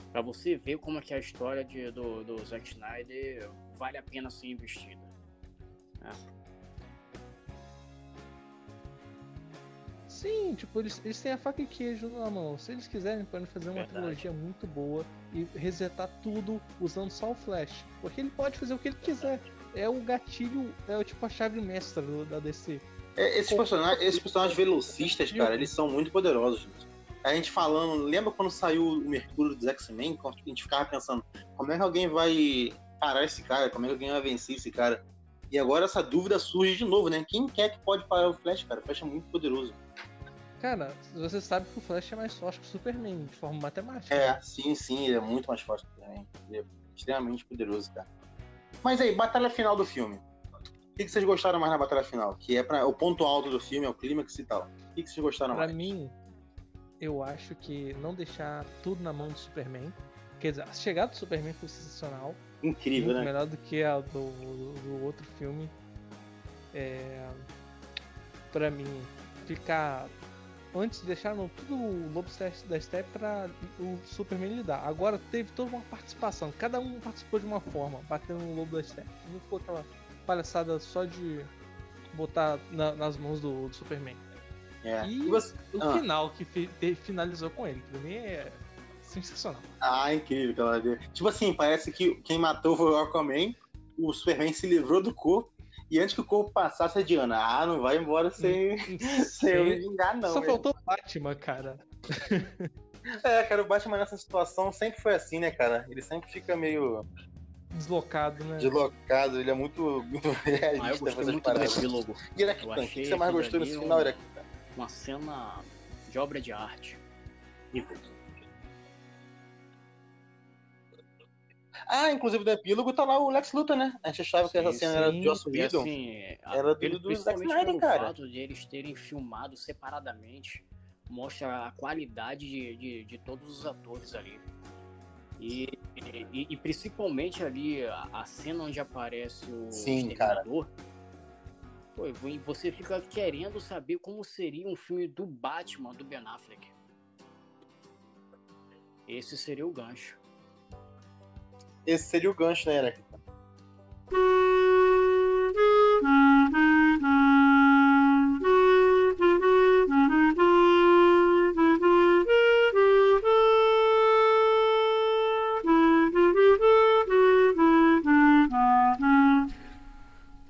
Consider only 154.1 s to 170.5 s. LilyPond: \new Staff \with { instrumentName = "clarinet" } { \time 4/4 \tempo 4 = 125 fis'2. gis'4 | cis'4 dis'4 cis'2~ | cis'4 fis'4. f'8 fis'4 | cis'8 dis'8 f'2~ f'8 e'8 |
f'4 ais'4 g'4 a'4~ | a'1 | e'4 f'8 g'8 a'4 fis'4 | e'4 d'4 b4 cis'4 | }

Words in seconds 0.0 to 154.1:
Para você ver como é que a história de, do, do Zack Snyder vale a pena ser investida. Né? Sim, tipo, eles, eles têm a faca e queijo na mão. Se eles quiserem, podem fazer uma Verdade. trilogia muito boa e resetar tudo usando só o Flash. Porque ele pode fazer o que ele quiser. É o gatilho, é tipo a chave mestra do, da DC. É, esses, personagens, esses personagens velocistas, cara, eles são muito poderosos, gente. A gente falando, lembra quando saiu o Mercúrio dos X-Men? A gente ficava pensando, como é que alguém vai parar esse cara? Como é que alguém vai vencer esse cara? E agora essa dúvida surge de novo, né? Quem quer que pode parar o Flash, cara? O Flash é muito poderoso. Cara, você sabe que o Flash é mais forte que o Superman, de forma matemática. É, sim, sim, ele é muito mais forte que o Superman. Ele é extremamente poderoso, cara. Mas aí, batalha final do filme. O que, vocês gostaram mais na batalha final? Que é pra, o ponto alto do filme, é o clímax e tal. O que, vocês gostaram pra mais? Pra mim, eu acho que não deixar tudo na mão do Superman. Quer dizer, a chegada do Superman foi sensacional. Incrível, muito né? Melhor do que a do, do, do outro filme. É, pra mim, ficar antes deixaram tudo o Lobo da Steppe para o Superman lidar. Agora teve toda uma participação, cada um participou de uma forma, batendo no Lobo da Steppe. Não ficou aquela palhaçada só de botar na, nas mãos do, do Superman. É. E você... o ah. final que fi, finalizou com ele, pra mim é sensacional. Ah, incrível, cara. Tipo assim, parece que quem matou foi o Aquaman, o Superman se livrou do corpo e antes que o corpo passasse, a Diana, ah, não vai embora sem, sem eu me vingar, não. Só mesmo. faltou o Batman, cara. É, cara, o Batman nessa situação sempre foi assim, né, cara? Ele sempre fica meio. Deslocado, né? Deslocado, ele é muito, realista. Ah, eu gostei muito do epílogo. E Iraquitan, o que você mais gostou desse final, Iraquitan? Uma cena de obra de arte. Ah, inclusive do epílogo tá lá o Lex Luthor, né? A gente achava sim, que essa cena sim. era do Joss Whedon. Assim, era do, do Zack Snyder, cara. O fato de eles terem filmado separadamente mostra a qualidade de, de, de todos os atores ali. E, e, e, principalmente ali a, a, cena onde aparece o Sim, Exterminador. Pô, você fica querendo saber como seria um filme do Batman do Ben Affleck. Esse seria o gancho esse seria o gancho, né, Eric?